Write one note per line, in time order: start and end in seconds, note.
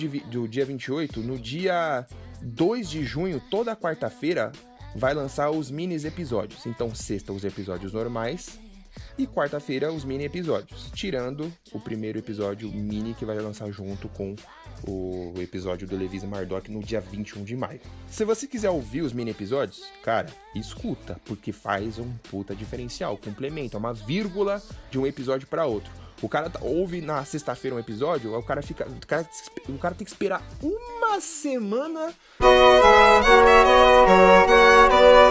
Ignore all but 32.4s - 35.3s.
32.40 32.81 B3
32.40 32.79 F#4
32.40 33.23 B4
32.40 32.82 D#5
32.79 33.24 G#3
32.79 33.21 G#4
32.79 33.21 E5
33.21 33.65 A#3
33.21 35.30 F#4
33.21 33.84 C#5
33.21 33.42 F#5
33.46 33.64 E5
33.64 34.06 B3
33.64 34.06 D#5
33.84 34.05 B4
34.05 34.46 F#3
34.05 34.47 A#4
34.05 34.47 C#5
34.46 34.87 A#3
34.46 34.89 C#5
34.46 34.89 F#5
34.89 35.30 B3
34.89 35.30 B4
34.89 35.30 D5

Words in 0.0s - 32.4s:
dia, do dia 28, no dia 2 de junho, toda quarta-feira, vai lançar os mini episódios. Então, sexta, os episódios normais. E quarta-feira, os mini episódios. Tirando o primeiro episódio mini que vai lançar junto com o episódio do Levisa Mardok no dia 21 de maio. Se você quiser ouvir os mini episódios, cara, escuta, porque faz um puta diferencial, complementa, uma vírgula de um episódio para outro. O cara tá, ouve na sexta-feira um episódio, o cara fica. O cara, o cara tem que esperar uma semana